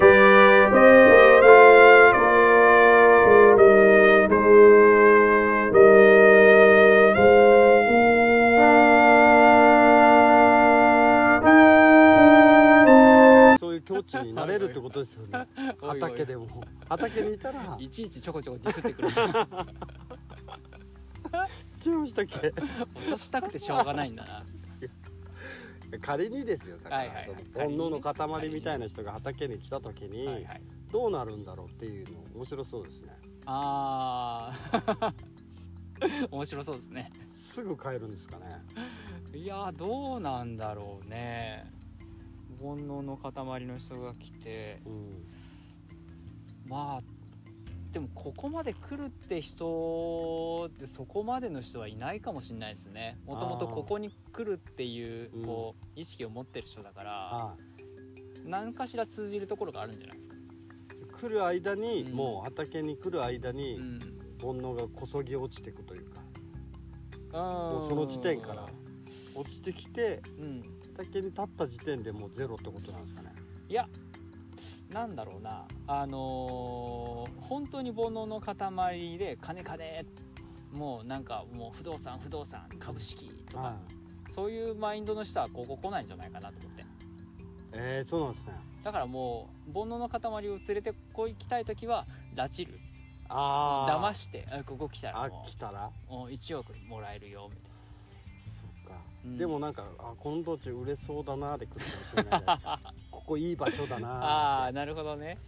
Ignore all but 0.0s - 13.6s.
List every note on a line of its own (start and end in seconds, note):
0.00 0.69 G3
0.00 1.42 G4
0.00 0.70 B4
0.00 0.71 D5
0.71 1.07 C4
0.71 2.14 C5
0.71 1.41 D#5
1.08 1.42 A#3
1.41 2.13 A3
1.41 3.59 F4
1.41 2.12 F5
2.12 3.23 A#3
2.12 4.30 A#4
2.12 3.55 D5
3.24 3.56 G#3
3.56 4.27 G3
3.56 8.56 D#4
3.56 4.28 D#5
4.28 5.71 G#3
4.28 5.70 G#4
4.28 5.73 C5
5.70 7.15 G3
5.70 7.13 A#4
5.70 7.14 D#5
7.14 7.87 G#3
7.14 7.84 C5
7.14 11.42 F5
7.84 11.43 A#3
7.84 12.83 A#4
8.56 11.41 D4
11.41 13.55 D#4
11.41 12.15 D#4
11.41 12.86 G5
12.15 12.85 D4
12.83 13.57 C4
12.83 13.54 C5
12.83 13.57 A5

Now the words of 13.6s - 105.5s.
そういう境地になれるってことですよね。おいおい。畑でも。畑にいたらいちいちちょこちょこディスってくる。違いましたっけ？落としたくてしょうがないんだな仮にですよだから、はいはいはい。その煩悩の塊みたいな人が畑に来た時に、はいはい。どうなるんだろうっていうの面白そうですね。あー。面白そうですね。すぐ帰るんですかね。いやどうなんだろうね。煩悩の塊の人が来て。うん。まあでもここまで来るって人ってそこまでの人はいないかもしれないですね。もともとここに来るっていううん。こう意識を持ってる人だからあ何かしら通じるところがあるんじゃないですか。あ来る間に、うん。もう畑に来る間に、うん。煩悩がこそぎ落ちていくというか。ももうその時点から落ちてきてうん。畑に立った時点でもうゼロってことなんですかね。いやなんだろうな。あのー本当に煩悩の塊で金金もうなんかもう不動産不動産株式とかはそういうマインドの人はここ来ないんじゃないかなと思って。いえー、そうなんですね。だからもう煩悩の塊を連れてこいきたい時は拉致る。ああ騙してあここ来たらあも来たら？うもう1億もらえるよみたい そっか、うん。でもなんかあこの道中売れそうだなで来るかもしれないじゃないですかここいい場所だなあな あーなるほどね。